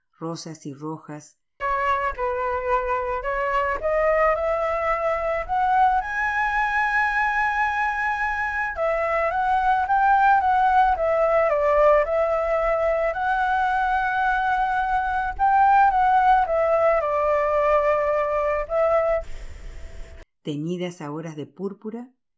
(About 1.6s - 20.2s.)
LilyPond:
\new Staff \with { instrumentName = "flute" } { \time 4/4 \tempo 4 = 109 cis''4 b'2 cis''4 | dis''4 e''2 fis''4 | gis''1~ | gis''4 e''4 fis''4 g''4 |
fis''4 e''4 d''4 e''4~ | e''4 fis''2.~ | fis''4 g''4 fis''4 e''4 | d''2. e''4 | }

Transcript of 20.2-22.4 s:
teñidas a horas de púrpura,